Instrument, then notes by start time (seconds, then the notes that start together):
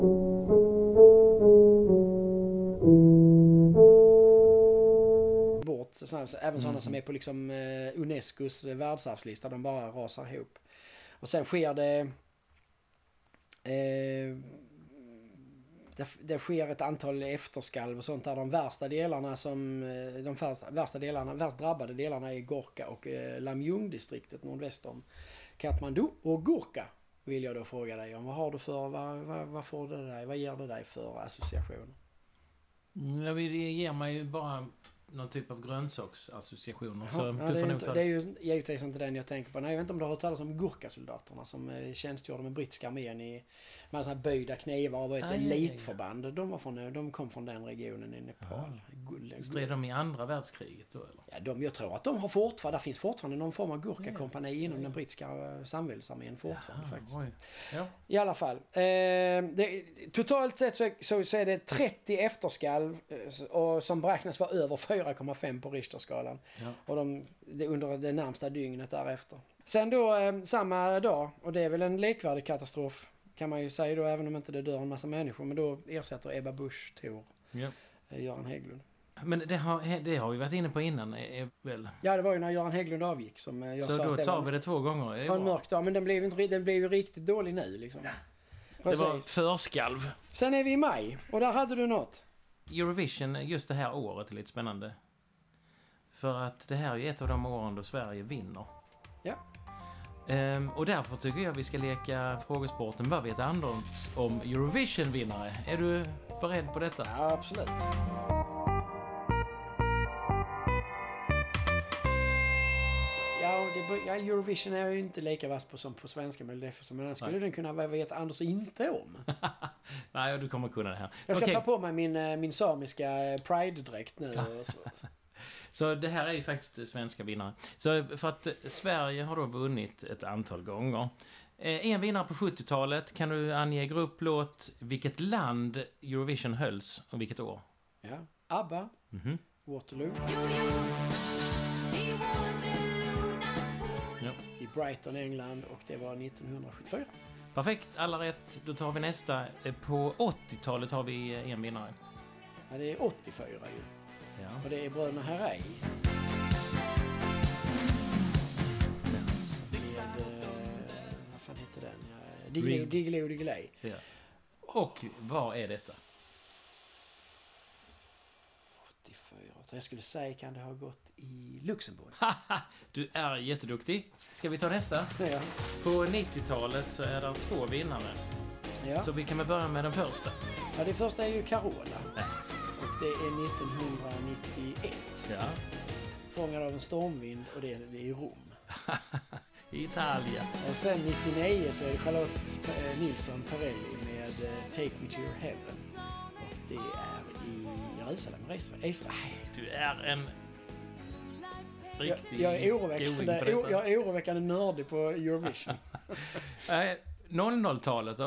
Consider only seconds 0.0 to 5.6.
tuba
0.00 F#3
0.48 G#3
0.95 A3
1.39 G#3
1.86 F#3
2.83 E3
3.74 A3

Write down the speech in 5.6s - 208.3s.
bort, så, även sådana Mm. som är på liksom, eh, Unescos världsarvslista, de bara rasar ihop. Och sen sker det... Eh, det, det sker ett antal efterskalv och sånt där. De värsta delarna som... Eh, de värsta, värsta delarna, värst drabbade delarna är Gorka och eh, Lamjung-distriktet nordväst om Katmandu. Och Gorka vill jag då fråga dig om. Vad har du för... Vad, vad, vad får det dig? Vad ger det dig för association? Mm, det ger mig ju bara någon typ av grönsaksassociationer. Så Ja, du det, får är inte, ta det är ju givetvis inte den jag tänker på. Nej, jag vet inte om du har hört talas om Gurkhasoldaterna som eh, tjänstgjorde med brittiska armén i... Med sådana här böjda knivar och var ett Ah, ja, ja, ja. elitförband. De, var från, de kom från den regionen i Nepal. Gull- Stred de i andra världskriget då eller? Ja, de, jag tror att de har fortfarande, där finns fortfarande någon form av Gurkha-kompani inom den brittiska eh, samväldesarmén fortfarande Jaha, faktiskt. Ja. I alla fall. Eh, det, totalt sett så, så, så är det 30 efterskalv eh, och, som beräknas vara över 4,5 på Richterskalan. Ja. Och de, under det närmsta dygnet därefter. Sen då eh, samma dag, och det är väl en likvärdig katastrof kan man ju säga då även om inte det dör en massa människor. Men då ersätter Ebba Busch Thor Ja. eh, Göran Hägglund. Men det har, det har vi varit inne på innan, är väl? Ja det var ju när Göran Hägglund avgick som eh, jag Så sa då att tar var, vi det två gånger. Det, var en mörk dag. Men den blev inte, den blev ju riktigt dålig nu liksom. det var förskalv. Sen är vi i maj och där hade du något. Eurovision just det här året är lite spännande. För att det här är ju ett av de åren då Sverige vinner. Ja. Ehm, och därför tycker jag vi ska leka frågesporten Vad vet Anders om Eurovision-vinnare? Är du beredd på detta? Ja, absolut. Ja, Eurovision är jag ju inte lika vass på som på svenska Melodifestivalen. Men den skulle Nej. den kunna vad vet Anders inte om. Nej, du kommer kunna det här. Jag ska Okej, ta på mig min, eh, min samiska eh, Pride-dräkt nu. Så. Så det här är ju faktiskt svenska vinnare. Så för att eh, Sverige har då vunnit ett antal gånger. Eh, En vinnare på 70-talet. Kan du ange grupp, låt, vilket land Eurovision hölls och vilket år? Ja. ABBA, Mhm. Waterloo, Brighton, England och det var 1974. Perfekt, alla rätt. Då tar vi nästa. Eh, På 80-talet har vi eh, en vinnare. Ja, det är 84 ju. Ja. Och det är bröderna Herrey. Eh, vad fan hette den? Diggiloo, Diggiley. ja. Och vad är detta? 84. Jag skulle säga kan det ha gått i Luxemburg. Du är jätteduktig. Ska vi ta nästa? Ja. På 90-talet så är det två vinnare. Ja. Så vi kan väl börja med den första. ja, det första är ju Carola. Och det är 1991. Ja. Fångad av en stormvind och det är, det är i Rom. Italien. Och sen 99 så är det Charlotte eh, Nilsson Perrelli med eh, Take Me To Your Heaven. Och det är i Jerusalem, Israel. Israel. Du är en Jag, riktig jag, är oroväckande, detta. o- jag är oroväckande nördig på Eurovision. Nej, 00-talet då?